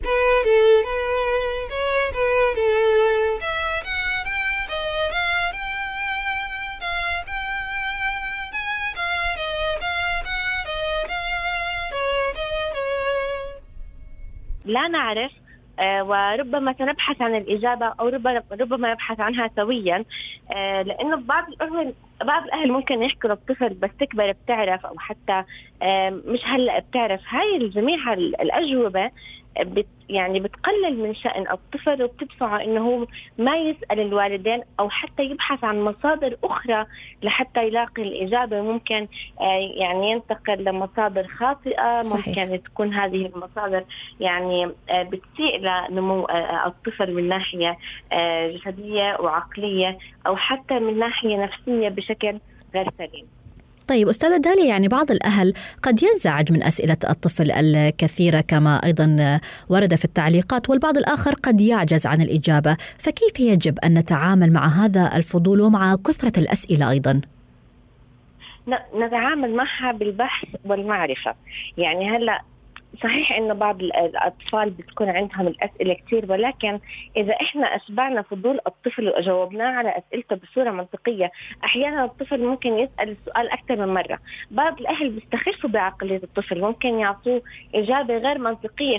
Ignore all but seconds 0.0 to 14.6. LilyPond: \new Staff \with { instrumentName = "violin" } { \time 4/4 \tempo 4 = 141 b'4 a'4 b'2 | cis''4 b'4 a'2 | e''4 fis''4 g''4 dis''4 | f''4 g''2. |
f''4 g''2. | gis''4 f''4 dis''4 f''4 | fis''4 dis''4 f''2 | cis''4 dis''4 cis''2 | }